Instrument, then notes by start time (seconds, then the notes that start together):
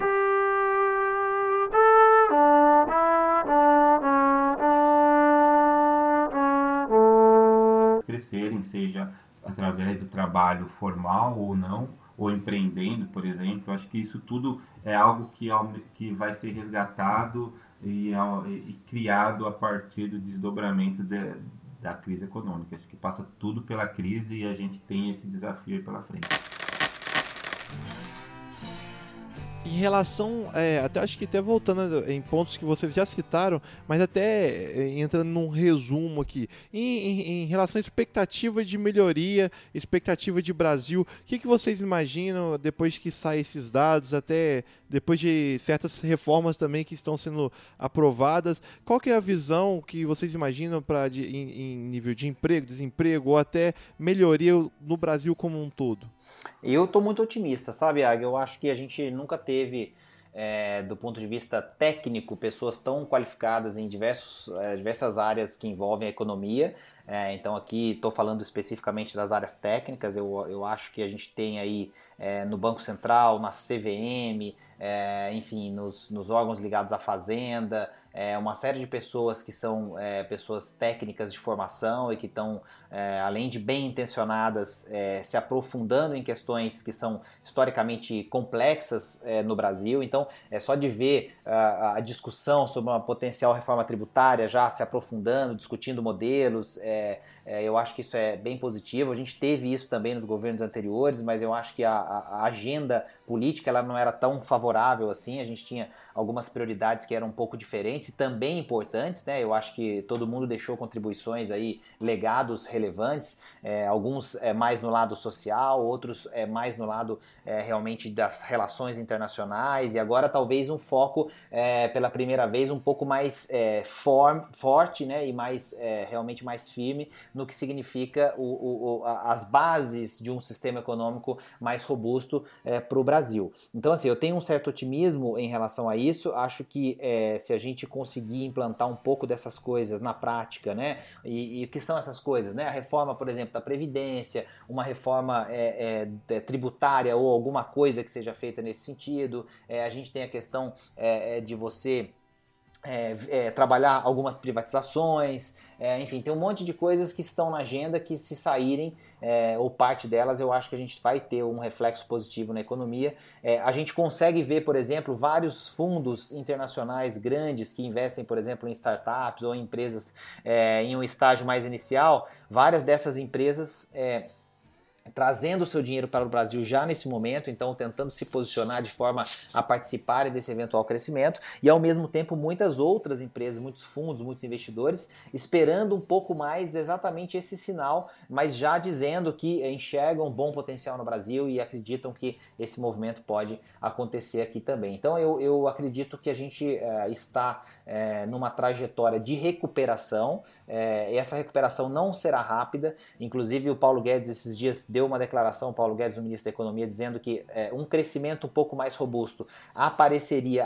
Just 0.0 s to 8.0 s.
trombone
0.00 G4
1.72 A4
2.29 D4
2.88 E4
3.46 D4
4.01 C#4
4.58 D4
6.31 C#4
6.88 A3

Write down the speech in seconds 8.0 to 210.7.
crescerem, seja através do trabalho formal ou não, ou empreendendo, por exemplo. Eu acho que isso tudo é algo que, que vai ser resgatado e, e criado a partir do desdobramento de, da crise econômica. Acho que passa tudo pela crise e a gente tem esse desafio pela frente. Em relação, é, até acho que até voltando em pontos que vocês já citaram, mas até é, entrando num resumo aqui, em, em, em, relação à expectativa de melhoria, expectativa de Brasil, o que, que vocês imaginam depois que saem esses dados, até depois de certas reformas também que estão sendo aprovadas, qual que é a visão que vocês imaginam para em, em nível de emprego, desemprego ou até melhoria no Brasil como um todo? Eu estou muito otimista, sabe, Águia? Eu acho que a gente nunca teve, é, do ponto de vista técnico, pessoas tão qualificadas em diversos, é, diversas áreas que envolvem a economia. É, então, aqui estou falando especificamente das áreas técnicas. Eu, eu acho que a gente tem aí é, no Banco Central, na CVM, é, enfim, nos, nos, órgãos ligados à Fazenda, é, uma série de pessoas que são é, pessoas técnicas de formação e que estão, é, além de bem intencionadas, é, se aprofundando em questões que são historicamente complexas no Brasil. Então, é só de ver a, a, discussão sobre uma potencial reforma tributária já se aprofundando, discutindo modelos. Eu acho que isso é bem positivo. A gente teve isso também nos governos anteriores, mas eu acho que a a, agenda política ela não era tão favorável assim, a gente tinha algumas prioridades que eram um pouco diferentes e também importantes, né? Eu acho que todo mundo deixou contribuições aí, legados relevantes, é, alguns é, mais no lado social, outros é, mais no lado é, realmente das relações internacionais e agora talvez um foco é, pela primeira vez um pouco mais é, form, forte, né? E mais realmente mais firme no que significa o, o, as bases de um sistema econômico mais robusto para o Brasil. Então, assim, eu tenho um certo otimismo em relação a isso. Acho que é, se a gente conseguir implantar um pouco dessas coisas na prática, né? E, o que são essas coisas, né? A reforma, por exemplo, da Previdência, uma reforma é, é, é tributária ou alguma coisa que seja feita nesse sentido. É, a gente tem a questão é, de você é, é, trabalhar algumas privatizações, é, enfim, tem um monte de coisas que estão na agenda que se saírem, é, ou parte delas, eu acho que a gente vai ter um reflexo positivo na economia. É, a gente consegue ver, por exemplo, vários fundos internacionais grandes que investem, por exemplo, em startups ou em empresas é, em um estágio mais inicial, várias dessas empresas trazendo o seu dinheiro para o Brasil já nesse momento, então tentando se posicionar de forma a participarem desse eventual crescimento, e ao mesmo tempo muitas outras empresas, muitos fundos, muitos investidores esperando um pouco mais exatamente esse sinal, mas já dizendo que enxergam bom potencial no Brasil e acreditam que esse movimento pode acontecer aqui também. Então eu, eu acredito que a gente é, está é, numa trajetória de recuperação, é, essa recuperação não será rápida, inclusive o Paulo Guedes esses dias deu uma declaração, Paulo Guedes, o ministro da Economia, dizendo que é, um crescimento um pouco mais robusto apareceria